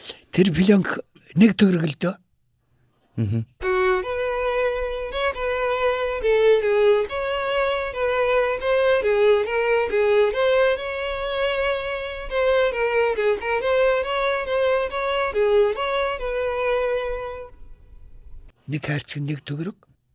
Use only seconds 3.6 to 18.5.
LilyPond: \new Staff \with { instrumentName = "violin" } { \time 4/4 \tempo 4 = 138 fis'4 b'2~ b'8 cis''8 | b'2 a'4 gis'4 | cis''2 b'4. c''8~ | c''8 gis'4 ais'4 gis'4 c''8~ |
c''8 cis''2.~ cis''8 | c''4 ais'4 gis'8 ais'8 c''4 | cis''4 c''4 cis''4 gis'4 | cis''4 b'2. | }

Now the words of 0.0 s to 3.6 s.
Тэр пленк нэг төгрөг л дөө. Аа.